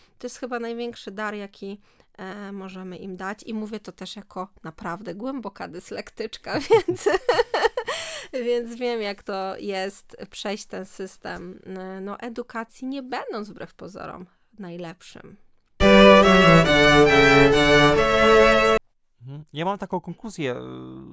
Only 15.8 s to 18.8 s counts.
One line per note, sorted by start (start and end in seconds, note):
15.80 16.23 G3
15.80 16.65 G4
15.80 16.22 B4
15.80 16.22 D5
16.22 16.44 F#3
16.22 16.64 C#5
16.22 16.65 E5
16.44 16.65 E3
16.64 17.09 D3
16.64 18.77 A4
16.64 17.07 D5
16.64 17.05 F#5
17.05 17.52 C#3
17.05 17.51 E5
17.05 17.48 G5
17.52 17.95 D3
17.52 17.95 D5
17.52 17.95 F#5
17.95 18.77 A3
17.95 18.77 C#5
17.95 18.77 E5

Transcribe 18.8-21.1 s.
Mhm. Ja mam taką konkluzję e,